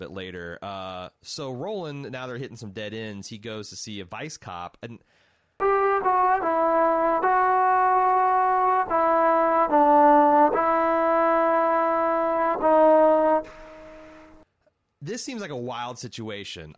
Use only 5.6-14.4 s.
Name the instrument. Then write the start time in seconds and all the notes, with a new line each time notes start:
trombone
5.60 G4
6.04 F#4
6.42 E4
7.22 F#4
8.89 E4
9.69 D4
10.53 E4
12.61 D#4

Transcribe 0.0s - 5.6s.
bit later. Uh, so Roland, now they're hitting some dead ends. He goes to see a vice cop, and